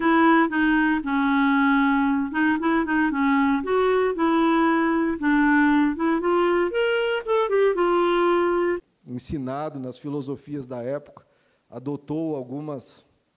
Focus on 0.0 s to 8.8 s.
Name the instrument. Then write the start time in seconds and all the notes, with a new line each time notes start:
clarinet
0.00 E4
0.49 D#4
1.03 C#4
2.31 D#4
2.59 E4
2.85 D#4
3.11 C#4
3.63 F#4
4.14 E4
5.18 D4
5.96 E4
6.20 F4
6.71 A#4
7.25 A4
7.49 G4
7.74 F4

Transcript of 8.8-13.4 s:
ensinado nas filosofias da época, adotou algumas